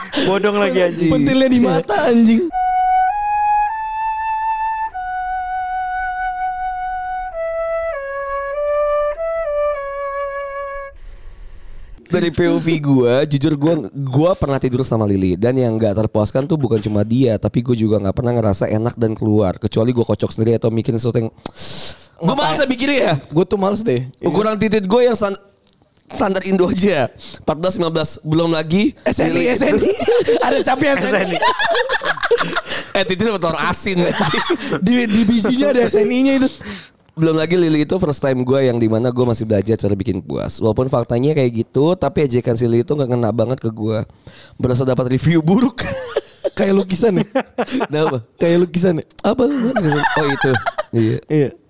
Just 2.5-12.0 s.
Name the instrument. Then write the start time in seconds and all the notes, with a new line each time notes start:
flute
2.50 F#5
3.09 G#5
3.68 A5
4.91 F#5
7.32 E5
7.92 C#5
8.53 D5
9.16 E5
9.45 D5
9.74 C#5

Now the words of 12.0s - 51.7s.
Dari POV gue Jujur gue gua pernah tidur sama Lili Dan yang gak terpuaskan tuh bukan cuma dia Tapi gue juga gak pernah ngerasa enak dan keluar Kecuali gue kocok sendiri atau mikirin sesuatu yang Gue males mikirnya ya Gue tuh males deh. Ukuran titik gue yang san- standar Indo aja 14 15 belum lagi SNI Lili- SNI. Ada capnya SNI. Eh titik sama telur asin Di di bijinya ada SNI-nya itu. Belum lagi Lili itu first time gue yang di mana gue masih belajar cara bikin puas Walaupun faktanya kayak gitu Tapi ejekan si Lili itu gak ngena banget ke gue Berasa dapat review buruk Kayak lukisan ya. Kenapa? Kayak lukisan ya. Apa? Oh itu Iya Iya.